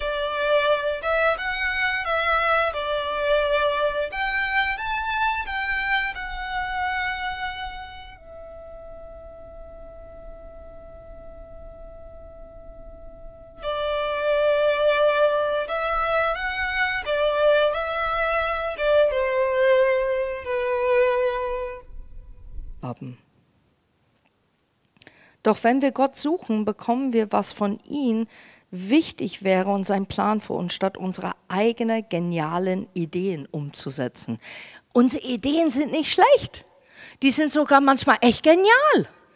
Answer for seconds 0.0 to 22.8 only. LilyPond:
\new Staff \with { instrumentName = "violin" } { \time 4/4 \tempo 4 = 88 d''4. e''8 fis''4 e''4 | d''2 g''4 a''4 | g''4 fis''2. | e''1~ |
e''1 | d''2. e''4 | fis''4 d''4 e''4. d''8 | c''2 b'2 | }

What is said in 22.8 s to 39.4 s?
haben. Doch wenn wir Gott suchen, bekommen wir, was von ihm wichtig wäre und sein Plan für uns, statt unsere eigenen genialen Ideen umzusetzen. Unsere Ideen sind nicht schlecht. Die sind sogar manchmal echt genial.